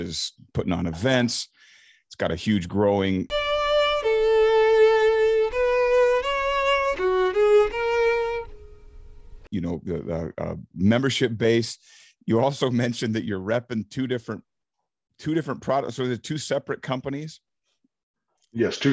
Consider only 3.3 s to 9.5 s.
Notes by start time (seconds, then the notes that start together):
3.30 D5
4.02 A4
5.52 B4
6.22 C#5
6.98 F#4
7.33 G#4
7.71 A#4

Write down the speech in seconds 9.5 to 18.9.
you know uh, uh, membership base you also mentioned that you're repping two different two different products. So the two separate companies. Yes, two